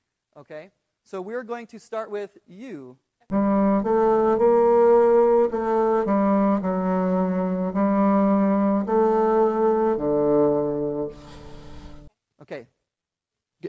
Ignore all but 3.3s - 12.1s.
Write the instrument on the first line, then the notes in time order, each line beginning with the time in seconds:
bassoon
3.30 G3
3.83 A3
4.38 A#3
5.50 A3
6.05 G3
6.61 F#3
7.73 G3
8.86 A3
9.96 D3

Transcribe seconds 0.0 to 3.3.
Okay, so we're going to start with you.